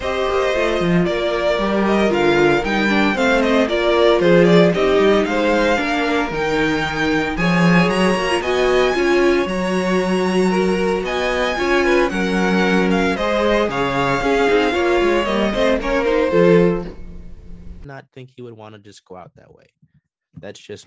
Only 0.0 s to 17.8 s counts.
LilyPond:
<<
  \new Staff \with { instrumentName = "violin" } { \time 4/4 \tempo 4 = 114 dis''2 d''4. dis''8 | f''4 g''4 f''8 dis''8 d''4 | c''8 d''8 dis''4 f''2 | g''2 gis''4 ais''4 |
gis''2 ais''2~ | ais''4 gis''2 fis''4~ | fis''8 f''8 dis''4 f''2~ | f''4 dis''4 cis''8 c''4. | }
  \new Staff \with { instrumentName = "violin" } { \time 4/4 c''2 ais'2~ | ais'2 c''4 ais'4 | gis'4 g'4 c''4 ais'4~ | ais'2 cis''2 |
dis''4 cis''2. | ais'4 dis''4 cis''8 b'8 ais'4~ | ais'4 c''4 cis''4 gis'4 | cis''4. c''8 ais'4 a'4 | }
  \new Staff \with { instrumentName = "viola" } { \time 4/4 g'4 f'2 g'4 | f'4 dis'8 d'8 c'4 f'4~ | f'4 dis'2 d'4 | dis'2 gis'4. fis'16 f'16 |
fis'4 f'4 fis'2~ | fis'2 f'4 cis'4~ | cis'4 gis'2 cis'8 dis'8 | f'4 ais8 c'8 cis'8 dis'8 f'4 | }
  \new Staff \with { instrumentName = "cello" } { \time 4/4 c'8 ais8 a8 f8 ais4 g4 | d4 g4 a4 ais4 | f4 c'8 g8 gis4 ais4 | dis2 f4 fis8 ais8 |
b4 cis'4 fis2~ | fis4 b4 cis'4 fis4~ | fis4 gis4 cis4 cis'8 c'8 | ais8 gis8 g8 a8 ais4 f4 | }
>>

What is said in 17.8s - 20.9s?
not think he would want to just go out that way. That's just